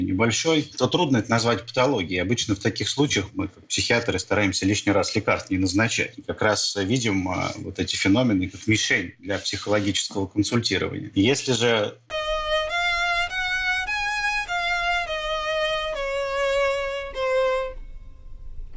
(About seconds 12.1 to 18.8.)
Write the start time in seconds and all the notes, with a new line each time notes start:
12.10 D#5
12.69 F5
13.29 F#5
13.86 G#5
14.48 F5
15.06 D#5
15.94 C#5
17.14 C5